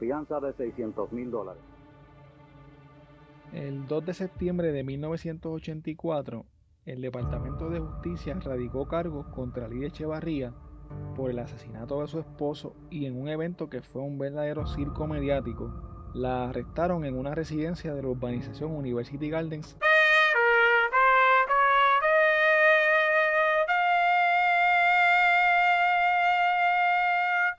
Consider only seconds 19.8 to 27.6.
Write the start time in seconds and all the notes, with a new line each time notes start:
19.82 D#5
20.34 A#4
20.92 C5
21.47 C#5
22.01 D#5
23.67 F5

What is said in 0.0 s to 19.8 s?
fianza de 600 mil dólares. El 2 de septiembre de 1984, el Departamento de Justicia radicó cargos contra Lidia Echevarría por el asesinato de su esposo y en un evento que fue un verdadero circo mediático, la arrestaron en una residencia de la urbanización University Gardens